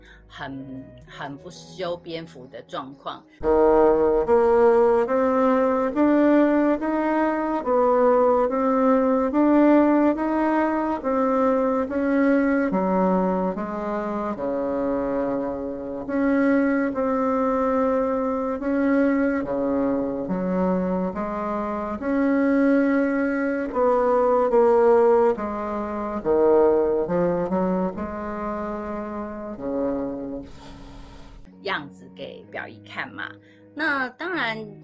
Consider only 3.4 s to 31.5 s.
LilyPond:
\new Staff \with { instrumentName = "bassoon" } { \time 4/4 \tempo 4 = 71 dis4 ais4 c'4 d'4 | dis'4 b4 c'4 d'4 | dis'4 c'4 cis'4 fis4 | gis4 cis2 cis'4 |
c'2 cis'4 cis4 | fis4 gis4 cis'2 | b4 ais4 gis4 dis4 | f8 fis8 gis2 cis4 | }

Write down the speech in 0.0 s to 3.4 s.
很很不修边幅的状况